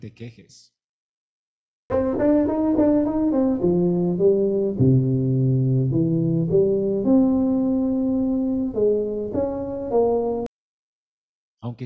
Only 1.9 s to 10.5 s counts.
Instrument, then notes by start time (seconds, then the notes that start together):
tuba
1.90 C4
2.19 D4
2.47 D#4
2.77 D4
3.05 D#4
3.31 C4
3.61 F3
4.18 G3
4.79 C3
5.91 E3
6.50 G3
7.04 C4
8.74 G#3
9.33 C#4
9.90 A#3